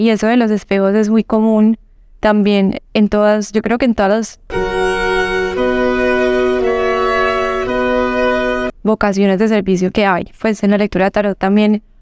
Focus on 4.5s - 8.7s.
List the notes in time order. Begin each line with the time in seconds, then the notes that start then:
4.50 F#3 F#4 A#4 F#5
5.55 B3 B4 D#5
6.59 A#3 C#5 E5
7.66 B3 B4 D#5